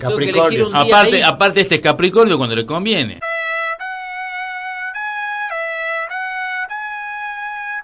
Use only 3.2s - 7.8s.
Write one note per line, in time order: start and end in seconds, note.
3.21 3.78 E5
3.79 4.94 F#5
4.94 5.50 G#5
5.50 6.08 E5
6.09 6.67 F#5
6.68 7.84 G#5